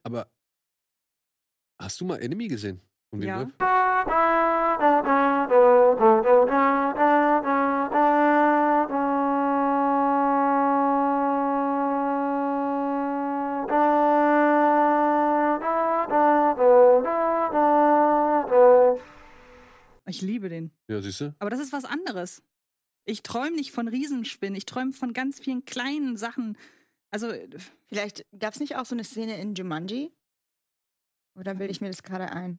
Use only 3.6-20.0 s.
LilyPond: \new Staff \with { instrumentName = "trombone" } { \time 4/4 \tempo 4 = 125 fis'4 e'4. d'8 cis'4 | b4 a8 b8 cis'4 d'4 | cis'4 d'2 cis'4~ | cis'1~ |
cis'1~ | cis'4 d'2.~ | d'4 e'4 d'4 b4 | e'4 d'2 b4 | }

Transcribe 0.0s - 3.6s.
Aber hast du mal Enemy gesehen? Ja, Villeneuve?